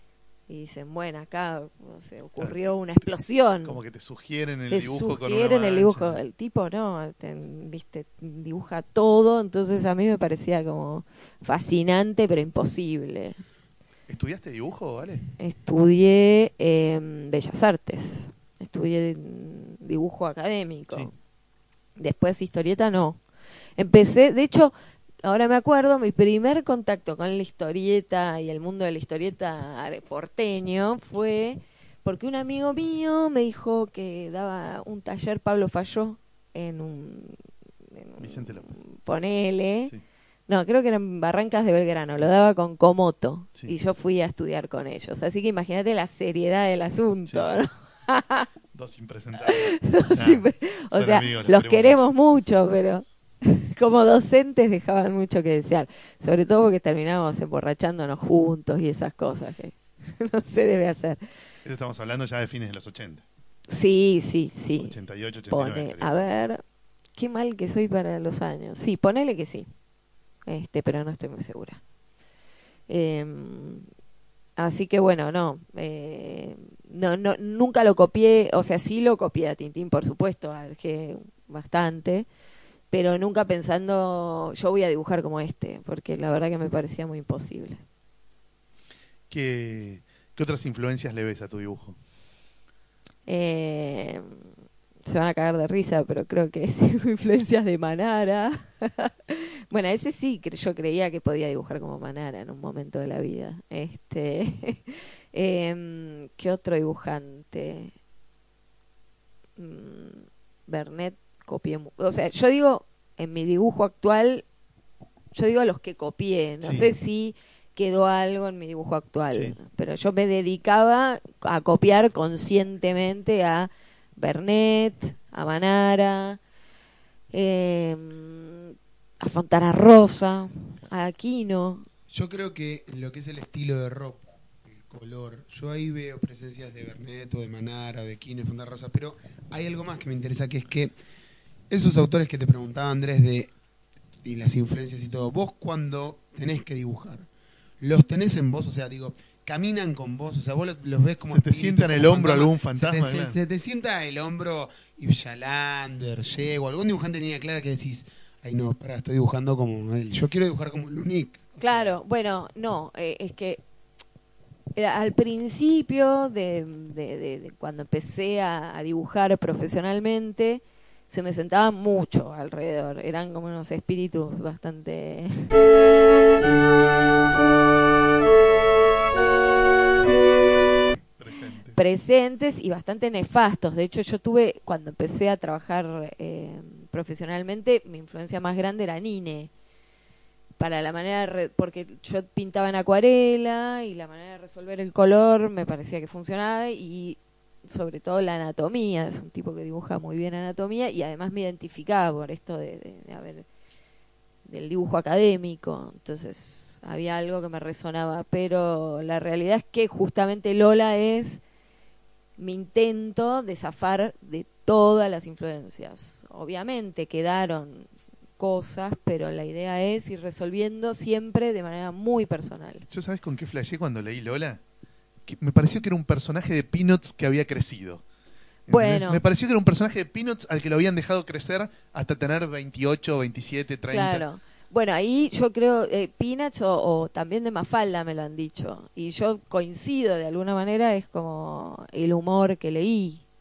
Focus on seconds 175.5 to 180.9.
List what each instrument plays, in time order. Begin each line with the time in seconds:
175.50 tuba A3, viola C#4 A4, clarinet E5
176.41 tuba D3, viola D4, clarinet F#5
177.33 tuba D4, viola A4 D5
178.20 tuba A3, viola C#5, clarinet E5
179.13 tuba A#3, viola F#4, clarinet F#5
180.02 tuba B3, viola B4, clarinet D5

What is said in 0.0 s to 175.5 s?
y dicen, bueno, acá no sé, ocurrió una explosión Como que te sugieren el te dibujo con una el dibujo. El tipo no, te- viste, dibuja todo, entonces a mí me parecía como fascinante pero imposible. ¿Estudiaste dibujo, vale? Estudié em, Bellas Artes, estudié dibujo académico. Sí. Después historieta no. Empecé, de hecho, ahora me acuerdo, mi primer contacto con la historieta y el mundo de la historieta porteño fue porque un amigo mío me dijo que daba un taller Pablo Falló en un, en un- Vicente López. ponele, Sí. no, creo que eran Barrancas de Belgrano, lo daba con Comoto Sí. y yo fui a estudiar con ellos. Así que imagínate la seriedad del asunto. Sí. ¿no? Dos impresentables. Ah, pero- o sea, amigos, los queremos mucho, pero como docentes dejaban mucho que desear. Sobre todo porque terminábamos emborrachándonos juntos y esas cosas que no se debe hacer. Eso estamos hablando ya de fines de los 80. Sí, sí, sí. 88, 89. Pone, a ver, qué mal que soy para los años. Sí, ponele que sí. Este, pero no estoy muy segura. Eh, así que bueno, no, eh, no, no, nunca lo copié, o sea, sí lo copié a Tintín, por supuesto, algé bastante, pero nunca pensando yo voy a dibujar como este, porque la verdad que me parecía muy imposible. ¿Qué, qué otras influencias le ves a tu dibujo? Eh, se van a cagar de risa, pero creo que tengo influencias de Manara. bueno, ese sí, yo creía que podía dibujar como Manara en un momento de la vida. Este, em, ¿Qué otro dibujante? Mm, Bernet copié. O sea, yo digo, en mi dibujo actual, yo digo a los que copié. No Sí. sé si quedó algo en mi dibujo actual, Sí. pero yo me dedicaba a copiar conscientemente a Bernet, a Manara, eh, a Fontana Rosa, a Aquino. Yo creo que lo que es el estilo de ropa, el color, yo ahí veo presencias de Bernet o de Manara, de Quino, de Fontana Rosa, pero hay algo más que me interesa, que es que esos autores que te preguntaba Andrés de y las influencias y todo, vos cuando tenés que dibujar, los tenés en vos, o sea, digo, caminan con vos, o sea, vos los, ves como ¿Se te sienta en el hombro algún fantasma, Se te, se- claro? se te sienta en el hombro Yalander, Yego, algún dibujante línea clara que decís, ay no, pará, estoy dibujando como él, yo quiero dibujar como Lunique. Claro, bueno, no, eh, es que al principio de, de- de- de cuando empecé a, a dibujar profesionalmente, se me sentaban mucho alrededor, eran como unos espíritus bastante